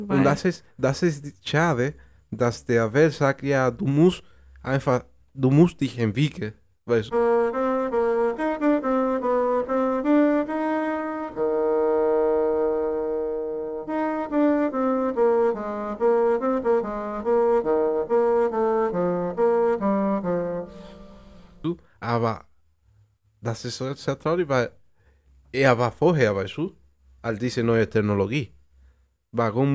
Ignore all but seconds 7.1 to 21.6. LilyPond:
\new Staff \with { instrumentName = "bassoon" } { \time 4/4 \tempo 4 = 142 ais4 c'4 ais4 dis'8 d'8 | c'4 b4 c'4 d'4 | dis'2 dis2~ | dis1 |
dis'4 d'4 c'4 ais4 | gis4 ais4 c'8 ais8 gis4 | ais4 dis4 ais4 a4 | f4 ais4 g4 f4 | }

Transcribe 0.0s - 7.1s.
Und das ist, das ist schade, dass der Welt sagt, ja, du musst einfach, du musst dich entwickeln, weißt